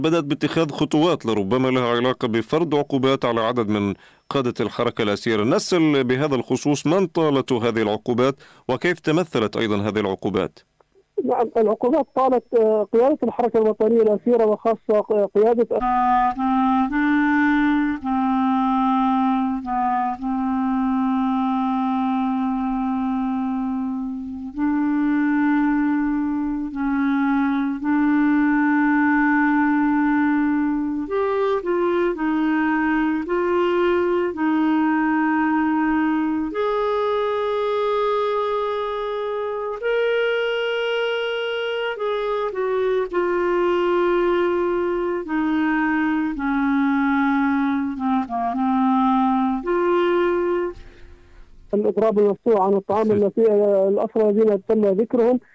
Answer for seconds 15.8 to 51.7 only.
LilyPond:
\new Staff \with { instrumentName = "clarinet" } { \time 4/4 \tempo 4 = 55 b8 c'8 d'4 c'4. b8 | c'1 | d'2 cis'4 d'4~ | d'2 g'8 f'8 dis'4 |
f'4 dis'2 gis'4~ | gis'2 ais'2 | gis'8 fis'8 f'2 dis'4 | cis'4. c'16 ais16 c'4 f'4 | }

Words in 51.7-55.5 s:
الإضراب المفتوح عن الطعام التي آه، الأسرى الذين تم ذكرهم